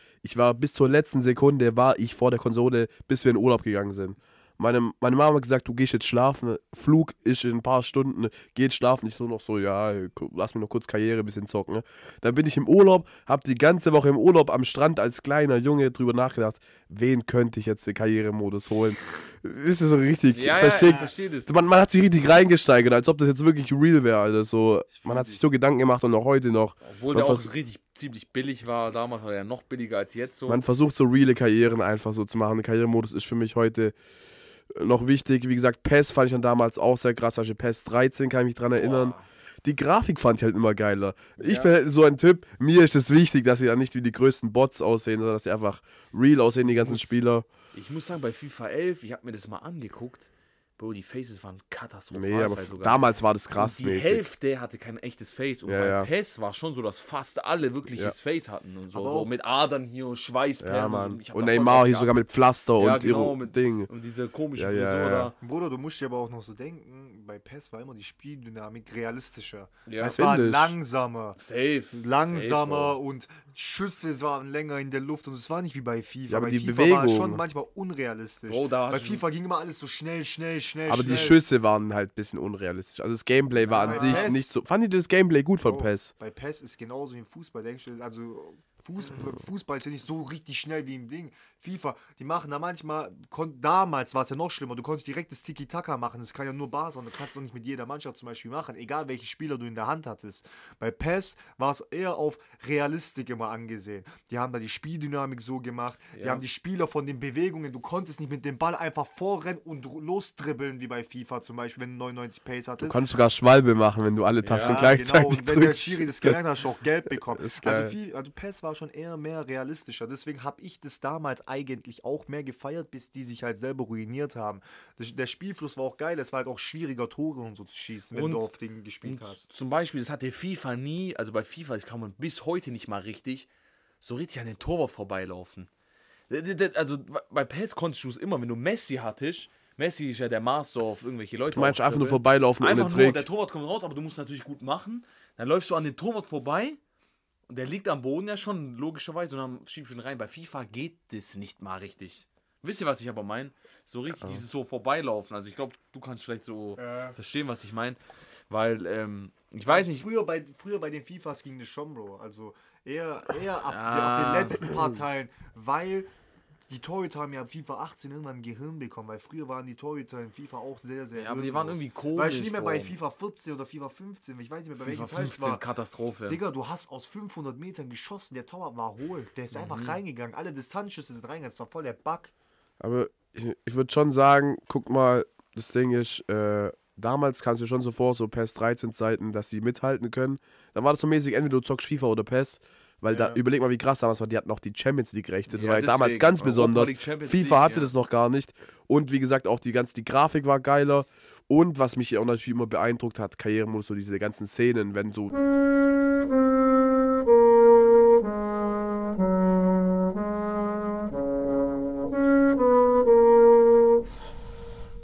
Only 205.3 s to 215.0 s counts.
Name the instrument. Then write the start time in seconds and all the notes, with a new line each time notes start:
bassoon
205.30 C#4
206.28 C4
207.25 A#3
208.21 G#3
209.16 F#3
210.13 G#3
211.10 C#3
212.10 C#4
212.56 B3
213.04 A#3